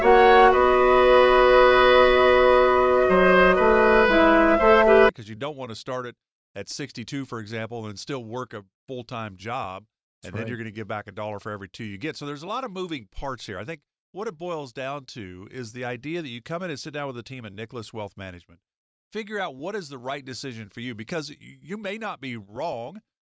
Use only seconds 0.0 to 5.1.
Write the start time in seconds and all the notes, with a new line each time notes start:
0.00 A#3 F#4 C#5 F#5
0.51 B3 B4 D#5
3.08 F#3 C5
3.55 A3 B4
4.07 G#3 E4 E5
4.59 A3 A4 C5
4.86 G4 B4